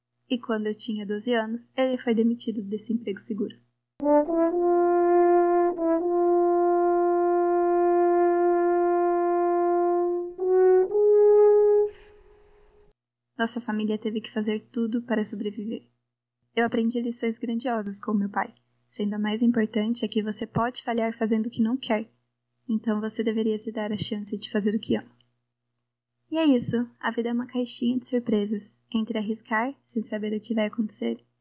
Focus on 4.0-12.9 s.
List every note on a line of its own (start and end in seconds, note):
4.00 4.25 D4
4.27 4.51 E4
4.51 5.76 F4
5.76 6.00 E4
6.00 10.37 F4
10.38 10.88 F#4
10.90 11.90 G#4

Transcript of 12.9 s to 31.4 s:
Nossa família teve que fazer tudo para sobreviver. Eu aprendi lições grandiosas com meu pai, sendo a mais importante é que você pode falhar fazendo o que não quer, então você deveria se dar a chance de fazer o que ama. E é isso, a vida é uma caixinha de surpresas, entre arriscar sem saber o que vai acontecer